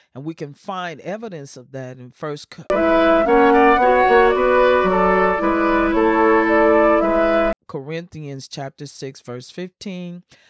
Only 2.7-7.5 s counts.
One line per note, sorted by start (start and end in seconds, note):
2.70 3.25 G#3
2.70 3.23 E4
2.70 3.24 B4
2.70 3.26 E5
3.23 3.76 A#3
3.23 3.76 C#4
3.23 3.53 C#5
3.23 4.29 F#5
3.53 3.79 D5
3.76 4.03 B3
3.76 5.37 F#4
3.76 4.35 C#5
4.08 4.34 A#3
4.29 4.83 B3
4.29 5.90 D5
4.36 4.89 B4
4.83 5.36 F#3
4.91 5.42 A4
5.37 5.94 G#3
5.37 7.51 E4
5.37 5.95 B4
5.91 7.01 A3
5.91 7.02 A4
5.91 6.45 C#5
6.48 7.00 D5
7.00 7.53 G#3
7.00 7.53 B4
7.00 7.53 E5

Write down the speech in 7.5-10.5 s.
Corinthians chapter 6 verse 15,